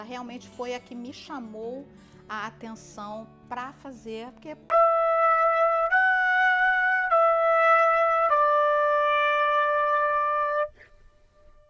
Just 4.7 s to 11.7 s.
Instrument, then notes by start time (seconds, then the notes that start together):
trumpet
4.70 E5
5.90 F#5
7.10 E5
8.29 D5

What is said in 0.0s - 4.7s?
realmente foi a que me chamou a atenção para fazer, porque